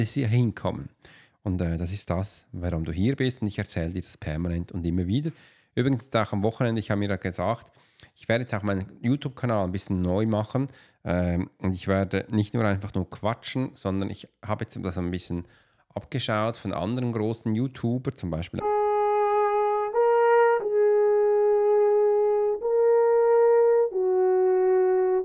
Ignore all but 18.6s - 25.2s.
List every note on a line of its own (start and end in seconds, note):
18.60 19.93 G#4
19.93 20.59 A#4
20.60 22.60 G#4
22.61 23.91 A#4
23.91 25.25 F#4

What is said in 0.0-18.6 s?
sie hier hinkommen. Und äh, das ist das, warum du hier bist und ich erzähle dir das permanent und immer wieder. Übrigens auch am Wochenende, ich habe mir gesagt, ich werde jetzt auch meinen YouTube-Kanal ein bisschen neu machen ähm, und ich werde nicht nur einfach nur quatschen, sondern ich habe jetzt das ein bisschen abgeschaut von anderen großen YouTuber, zum Beispiel